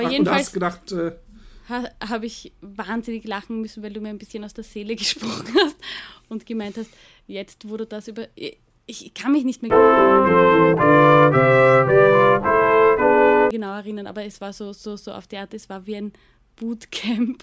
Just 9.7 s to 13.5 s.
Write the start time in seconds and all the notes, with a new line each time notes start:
9.70 A3 C4 E4 A4
9.97 G3
10.24 F3 A4 C5
10.51 E3
10.78 D3 F4 B4 D5
11.30 C3 G4 C5 E5
11.84 G3 B4 D5
12.12 F4
12.43 A3 E4 A4 C5
12.96 B3 D4 G#4 B4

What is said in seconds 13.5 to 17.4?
genau erinnern, aber es war so, so, so auf die Art, es war wie ein Bootcamp